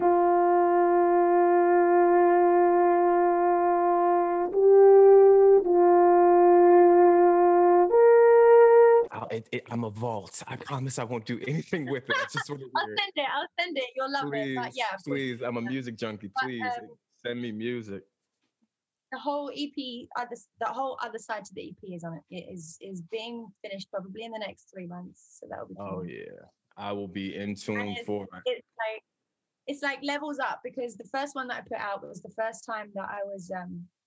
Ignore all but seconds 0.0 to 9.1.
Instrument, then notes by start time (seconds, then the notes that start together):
horn
0.00 F4
4.52 G4
5.64 F4
7.89 A#4